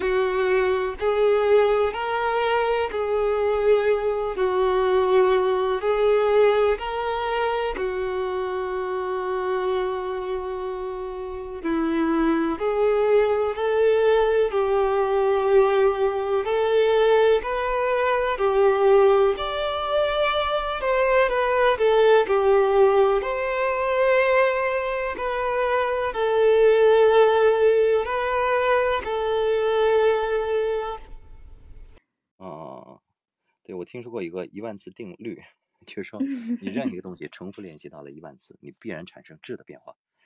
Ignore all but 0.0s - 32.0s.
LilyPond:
\new Staff \with { instrumentName = "violin" } { \time 4/4 \tempo 4 = 62 fis'4 gis'4 ais'4 gis'4~ | gis'8 fis'4. gis'4 ais'4 | fis'1 | e'4 gis'4 a'4 g'4~ |
g'4 a'4 b'4 g'4 | d''4. c''8 b'8 a'8 g'4 | c''2 b'4 a'4~ | a'4 b'4 a'2 | }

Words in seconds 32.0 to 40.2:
哦哦哦，对，我听说过一个一万次定律，就是说你任何一个东西重复练习到了一万次，你必然产生质的变化。